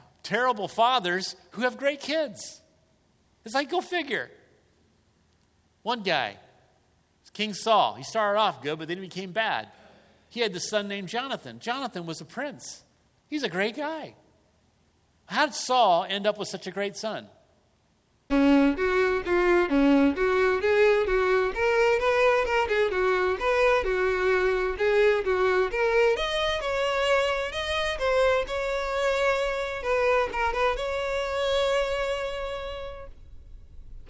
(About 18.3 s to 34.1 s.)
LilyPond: \new Staff \with { instrumentName = "violin" } { \time 4/4 \tempo 4 = 130 cis'4 fis'4 f'4 cis'4 | fis'4 gis'4 fis'4 ais'4 | b'4 ais'8 gis'8 fis'4 b'4 | fis'2 gis'4 fis'4 |
ais'4 dis''4 cis''2 | dis''4 c''4 cis''2~ | cis''4 b'4 ais'8 b'8 cis''4~ | cis''1 | }